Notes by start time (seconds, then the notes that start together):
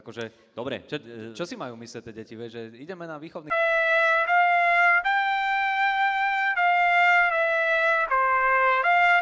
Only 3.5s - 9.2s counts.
3.50 E5
4.26 F5
5.04 G5
6.56 F5
7.30 E5
8.09 C5
8.83 F5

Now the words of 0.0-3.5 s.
akože, Dobre, čo, čo si majú myslieť tie deti, vieš, že ideme na výchovný